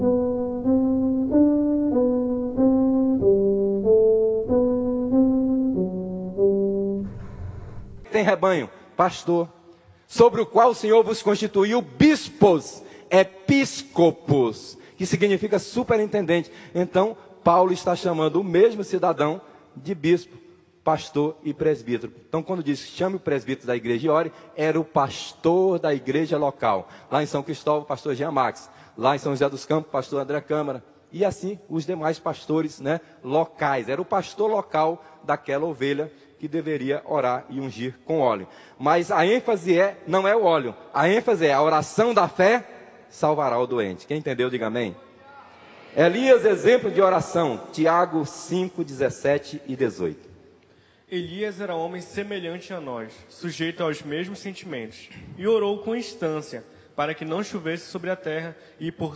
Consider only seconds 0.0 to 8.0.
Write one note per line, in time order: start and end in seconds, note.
0.00 0.64 B3
0.64 1.28 C4
1.31 1.91 D4
1.91 2.55 B3
2.56 3.20 C4
3.20 3.83 G3
3.83 4.47 A3
4.48 5.10 B3
5.10 5.74 C4
5.74 6.36 F#3
6.36 7.00 G3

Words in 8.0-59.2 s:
que tem rebanho? Pastor. Sobre o qual o Senhor vos constituiu bispos, episcopos, que significa superintendente. Então, Paulo está chamando o mesmo cidadão de bispo, pastor e presbítero. Então, quando diz chame o presbítero da igreja e ore, era o pastor da igreja local. Lá em São Cristóvão, pastor Jean Max. Lá em São José dos Campos, pastor André Câmara e assim os demais pastores né, locais. Era o pastor local daquela ovelha que deveria orar e ungir com óleo. Mas a ênfase é, não é o óleo, a ênfase é a oração da fé salvará o doente. Quem entendeu, diga amém. Elias, exemplo de oração, Tiago 5, 17 e 18. Elias era homem semelhante a nós, sujeito aos mesmos sentimentos, e orou com instância para que não chovesse sobre a terra, e por